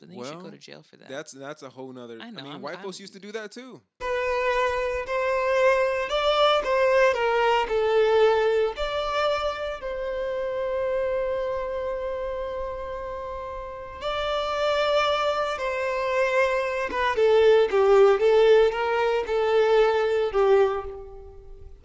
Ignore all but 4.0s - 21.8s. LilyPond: \new Staff \with { instrumentName = "violin" } { \time 4/4 \tempo 4 = 114 b'2 c''2 | d''4 c''4 ais'4 a'4~ | a'4 d''2 c''4~ | c''1~ |
c''2. d''4~ | d''2 c''2~ | c''8 b'8 a'4 g'4 a'4 | ais'4 a'2 g'4 | }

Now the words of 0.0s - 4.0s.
Then you should go to jail for that. That's that's a whole nother. I I, know, mean, I'm- white I'm- folks used to do that too.